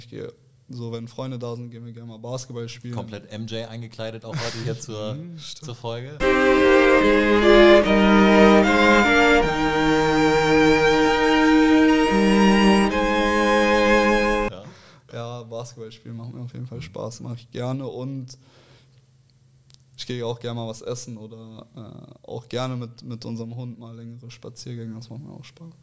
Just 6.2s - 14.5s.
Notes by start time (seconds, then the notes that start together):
6.20 C4 D#4 G4 C5
6.60 A#3
7.01 G#3 G#4
7.42 F4 D5
7.81 G3 D#4 A#4 D#5
8.63 G#3 C5 F5
9.02 A#3 D4 A#4
9.41 D#3 D#4 G5
11.06 D#4
11.88 A#5
12.10 G3
12.89 G#3 C5 G#5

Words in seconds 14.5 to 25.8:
Ja. Ja, Basketball spielen macht mir auf jeden Fall Spaß, mache ich gerne und ich gehe auch gerne mal was essen oder äh, auch gerne mit, mit unserem Hund mal längere Spaziergänge, das macht mir auch Spaß.